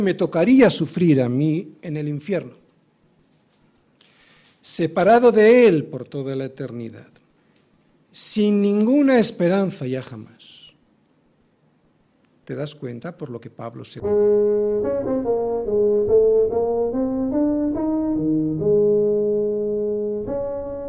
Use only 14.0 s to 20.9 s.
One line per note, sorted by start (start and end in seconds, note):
14.02 14.83 G#3
14.83 15.04 C#4
15.06 15.24 C4
15.24 15.65 A#3
15.65 16.07 G#3
16.07 16.49 A3
16.50 16.92 A#3
16.92 17.31 C4
17.31 17.73 D4
17.74 18.16 D#4
18.16 18.58 D#3
18.59 20.26 G#3
20.26 20.88 C#4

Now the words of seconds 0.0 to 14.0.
me tocaría sufrir a mí en el infierno separado de Él por toda la eternidad, sin ninguna esperanza ya jamás. ¿Te das cuenta por lo que Pablo se